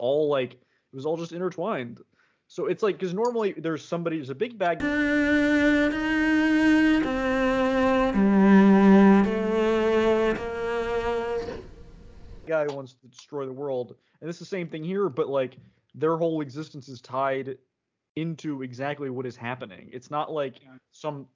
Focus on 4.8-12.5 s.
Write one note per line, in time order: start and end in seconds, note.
4.80 5.91 D4
5.91 7.02 D#4
7.04 8.13 C4
8.13 9.24 G3
9.24 10.35 A3
10.36 11.47 A#3